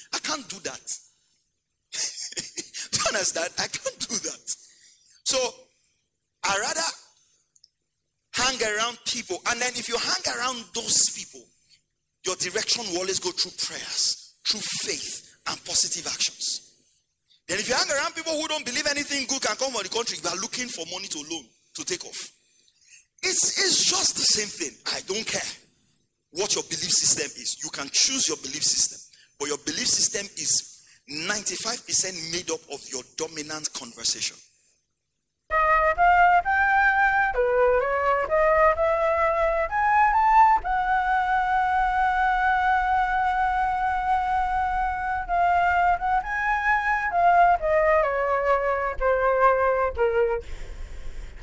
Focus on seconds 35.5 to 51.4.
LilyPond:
\new Staff \with { instrumentName = "flute" } { \time 4/4 \tempo 4 = 129 dis''4 f''4 g''2 | b'4 cis''4 dis''4 e''4~ | e''4 gis''4 a''4 fis''4~ | fis''1~ |
fis''1~ | fis''4 f''4. fis''8 gis''4~ | gis''4 f''4 dis''4 cis''4~ | cis''4 c''2 ais'4 | }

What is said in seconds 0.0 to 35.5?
I can't do that. do you understand? I can't do that. So I rather hang around people. And then if you hang around those people, your direction will always go through prayers, through faith, and positive actions. Then if you hang around people who don't believe anything good can come from the country, you are looking for money to loan, to take off. It's, it's just the same thing. I don't care what your belief system is. You can choose your belief system, but your belief system is 95% made up of your dominant conversation.